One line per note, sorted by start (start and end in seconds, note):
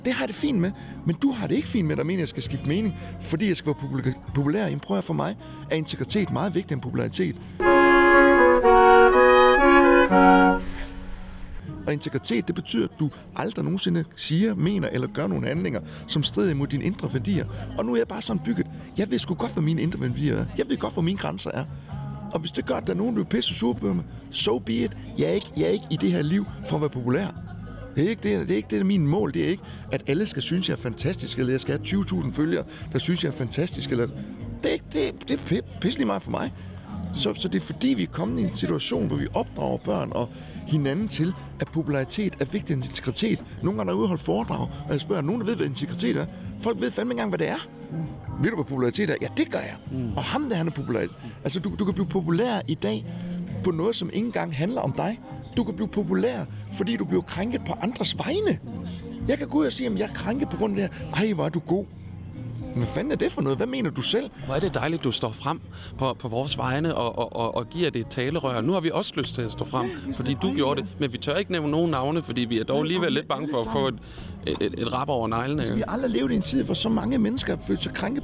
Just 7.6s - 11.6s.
7.60 8.11 C#3
7.60 8.60 F4
7.60 8.58 G#4
7.60 8.60 C#5
8.11 8.35 C#4
8.37 8.61 B3
8.60 9.11 A#3
8.60 9.59 F#4
8.60 9.11 A#4
8.60 9.09 F#5
9.11 9.56 B3
9.11 9.58 D#5
9.11 10.07 G#5
9.56 10.06 C#4
9.56 10.07 F4
9.56 9.82 C#5
9.83 10.07 B4
10.07 10.58 F#3
10.07 10.56 C#4
10.07 10.60 A#4
10.07 10.56 F#5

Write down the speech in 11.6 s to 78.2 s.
Og integritet, det betyder, at du aldrig nogensinde siger, mener eller gør nogle handlinger, som strider imod dine indre værdier. Og nu er jeg bare sådan bygget. Jeg ved sgu godt, hvad mine indre værdier er. Jeg ved godt, hvor mine grænser er. Og hvis det gør, at der er nogen, der er pisse sur på mig, so be it. Jeg er, ikke, jeg er ikke i det her liv for at være populær. Det er ikke det, det, er ikke det, der er min mål. Det er ikke, at alle skal synes, jeg er fantastisk, eller jeg skal have 20.000 følgere, der synes, jeg er fantastisk. Eller... Det er, ikke, det, det er pisselig meget for mig. Så, så det er fordi, vi er kommet i en situation, hvor vi opdrager børn og hinanden til, at popularitet er vigtigere end integritet. Nogle gange er jeg holde foredrag, og jeg spørger, nogen der ved, hvad integritet er. Folk ved fandme ikke engang, hvad det er. Ved du, hvad popularitet er? Ja, det gør jeg. Mm. Og ham der, han er populær. Altså, du, du kan blive populær i dag på noget, som ikke engang handler om dig. Du kan blive populær, fordi du bliver krænket på andres vegne. Jeg kan gå ud og sige, at jeg er krænket på grund af det her. Ej, hvor er du god. Hvad fanden er det for noget? Hvad mener du selv? Hvor er det dejligt, du står frem på, på vores vegne og, og, og, og giver det et talerør. Nu har vi også lyst til at stå frem, fordi du gjorde det. Men vi tør ikke nævne nogen navne, fordi vi er dog alligevel lidt bange for at få et, et, et, et rap over neglene. Vi har aldrig levet i en tid, hvor så mange mennesker har følt sig krænket